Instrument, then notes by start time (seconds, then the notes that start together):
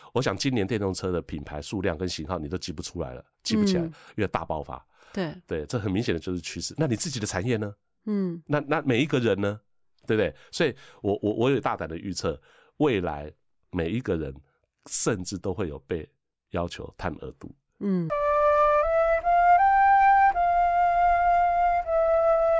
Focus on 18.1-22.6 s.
flute
18.10 D5
18.82 E5
19.22 F5
19.57 G5
20.34 F5
21.84 E5